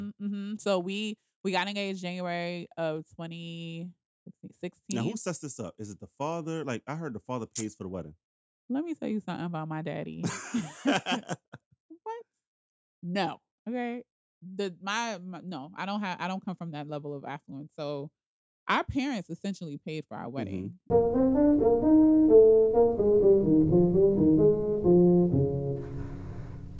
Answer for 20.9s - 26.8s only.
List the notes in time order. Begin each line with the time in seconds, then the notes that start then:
20.90 A#3
21.13 C4
21.34 D4
21.60 A#3
21.82 D#4
22.28 A3
22.73 A#3
22.97 G#3
23.21 G3
23.43 D#3
23.70 F3
23.93 G3
24.17 D#3
24.37 G#3
24.84 F3
25.32 C#3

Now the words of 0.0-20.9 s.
Mhm, mhm. So we we got engaged January of 2016. Now who sets this up? Is it the father? Like I heard the father pays for the wedding. Let me tell you something about my daddy. what? No. Okay. The my, my no, I don't have I don't come from that level of affluence. So our parents essentially paid for our wedding.